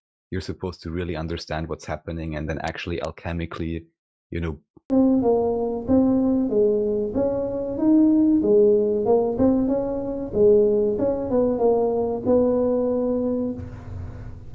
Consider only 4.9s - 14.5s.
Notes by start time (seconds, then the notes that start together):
4.90 C4
5.22 A#3
5.88 C4
6.49 G#3
7.14 C#4
7.78 D#4
8.42 G#3
9.05 A#3
9.38 C4
9.67 C#4
10.34 G#3
10.98 C#4
11.30 B3
11.58 A#3
12.25 B3